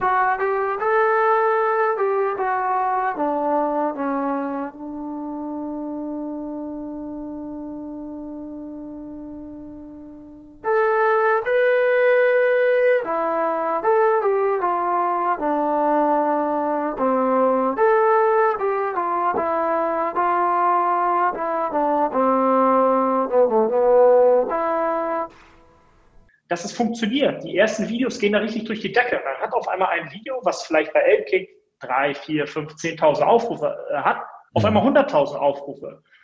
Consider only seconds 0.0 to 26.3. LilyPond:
\new Staff \with { instrumentName = "trombone" } { \time 4/4 \tempo 4 = 76 fis'8 g'8 a'4. g'8 fis'4 | d'4 cis'4 d'2~ | d'1~ | d'4. a'4 b'4.~ |
b'8 e'4 a'8 g'8 f'4 d'8~ | d'4. c'4 a'4 g'8 | f'8 e'4 f'4. e'8 d'8 | c'4. b16 a16 b4 e'4 | }